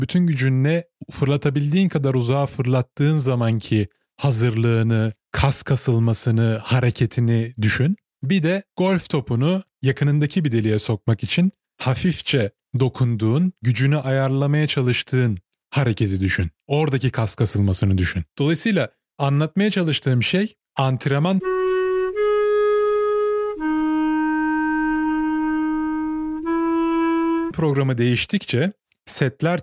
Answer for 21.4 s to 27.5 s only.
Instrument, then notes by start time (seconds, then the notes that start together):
clarinet
21.40 F#4
22.12 G#4
23.56 D#4
26.42 E4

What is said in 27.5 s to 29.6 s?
programı değiştikçe, setler